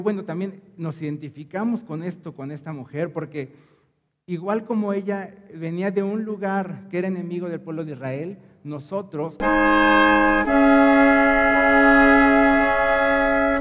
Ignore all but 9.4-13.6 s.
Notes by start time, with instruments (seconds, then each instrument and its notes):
9.40 bassoon G#3, clarinet D#4, oboe C5, flute G#5
10.45 clarinet C#4, bassoon C#4, oboe G#4, flute E5
11.52 bassoon C#3
12.58 bassoon C#4